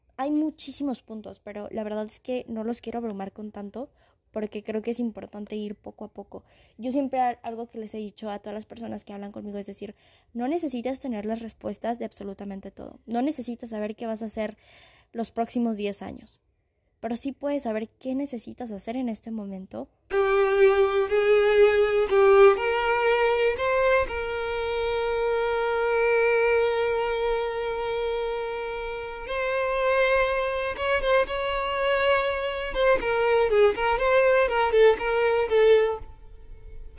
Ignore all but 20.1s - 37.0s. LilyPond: \new Staff \with { instrumentName = "violin" } { \time 4/4 \tempo 4 = 121 g'2 gis'2 | g'4 ais'2 c''4 | ais'1~ | ais'1~ |
ais'2~ ais'8 c''4.~ | c''4. cis''8 c''8 cis''4.~ | cis''4. c''8 ais'4 gis'8 ais'8 | c''4 ais'8 a'8 ais'4 a'4 | }